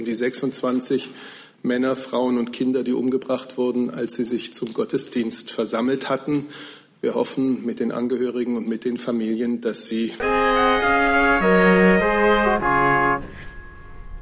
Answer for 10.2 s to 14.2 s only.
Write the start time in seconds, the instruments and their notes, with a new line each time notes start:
10.20 cello C4, trombone G#4, oboe D#5, trumpet G#5
10.55 trumpet F#5
10.82 cello C#4, trumpet F5
11.12 oboe C#5
11.40 cello F#3, trombone A#4, trumpet D#5
11.99 cello G#3, trombone G#4, oboe C5
12.45 trombone F#4
12.60 cello C#3, trombone F4, oboe G#4, trumpet C#5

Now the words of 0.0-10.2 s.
die 26 Männer, Frauen und Kinder, die umgebracht wurden, als sie sich zum Gottesdienst versammelt hatten. Wir hoffen mit den Angehörigen und mit den Familien, dass sie